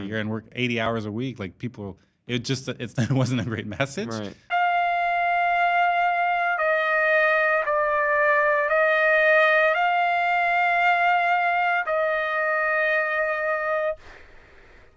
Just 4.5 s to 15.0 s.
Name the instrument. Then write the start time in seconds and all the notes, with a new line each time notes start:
trumpet
4.50 F5
6.58 D#5
7.65 D5
8.69 D#5
9.74 F5
11.86 D#5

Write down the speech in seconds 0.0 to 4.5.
mm. year and work eighty hours a week like people it just it wasn't a great message right.